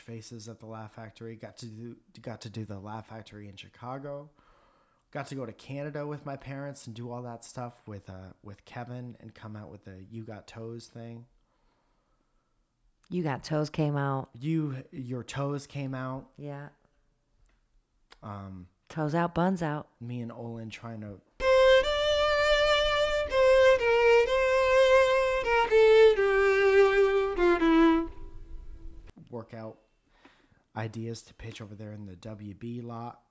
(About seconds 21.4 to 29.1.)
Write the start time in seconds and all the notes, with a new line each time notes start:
21.40 C5
21.83 D5
23.30 C5
23.78 A#4
24.26 C5
25.43 A#4
25.70 A4
26.16 G4
27.36 F4
27.59 E4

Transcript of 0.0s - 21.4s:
Faces at the Laugh Factory. Got to do got to do the Laugh Factory in Chicago. Got to go to Canada with my parents and do all that stuff with uh with Kevin and come out with the You Got Toes thing. You got toes came out. You your toes came out. Yeah. Um, Toes out, buns out. me and Olin trying to